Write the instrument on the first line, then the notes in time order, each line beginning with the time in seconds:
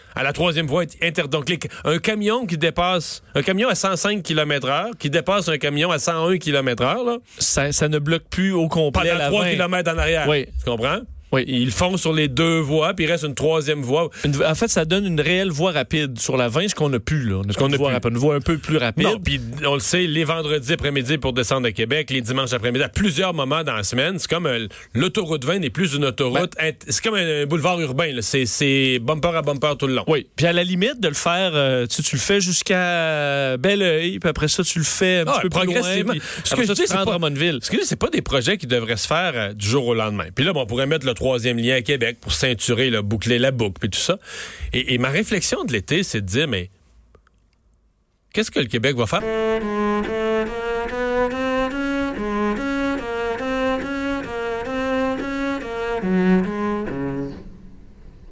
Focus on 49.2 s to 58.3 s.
cello
49.20 A3
49.61 G#3
50.07 A3
50.47 A#3
50.90 B3
51.31 C4
51.71 C#4
52.17 G#3
52.57 C#4
52.98 A#3
53.38 C4
53.82 C#4
54.24 A#3
54.65 C4
55.20 C#4
55.61 A#3
56.02 F#3
56.44 G#3
56.89 C#3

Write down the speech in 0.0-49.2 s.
À la troisième voie est inter... Donc, les- un camion qui dépasse... Un camion à 105 km heure, qui dépasse un camion à 101 km heure, là, Ça, ça ne bloque plus au complet pendant la 3 20. km en arrière. Oui. Tu comprends? Oui. Ils font sur les deux voies, puis il reste une troisième voie. Une- en fait, ça donne une réelle voie rapide sur la 20, ce qu'on n'a plus. Là. A qu'on une, a voie une voie un peu plus rapide. Non, puis on le sait, les vendredis après-midi pour descendre à Québec, les dimanches après-midi, à plusieurs moments dans la semaine, c'est comme euh, l'autoroute 20 n'est plus une autoroute, int- c'est comme un, un boulevard urbain, là. c'est bumper à bumper tout le long. Oui. Puis à la limite de le faire, euh, tu, tu le fais jusqu'à Belleuil, puis après ça, tu le fais un Ah, petit peu plus loin. progressivement. puis Ce après que ça, je dis, tu te c'est pas-. Parce que c'est pas des projets qui devraient se faire euh, du jour au lendemain. Puis là, bon, on pourrait mettre le troisième lien à Québec pour ceinturer, boucler la boucle, puis tout ça. Et, ma réflexion de l'été, c'est de dire, mais qu'est-ce que le Québec va faire?